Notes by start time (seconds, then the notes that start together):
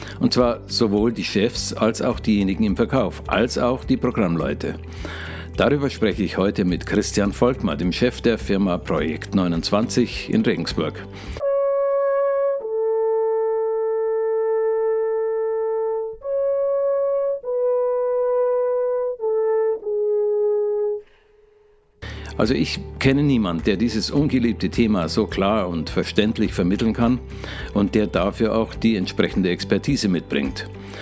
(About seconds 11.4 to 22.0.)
11.40 C#5
12.61 A4
16.21 C#5
17.43 B4
19.19 A4
19.82 G#4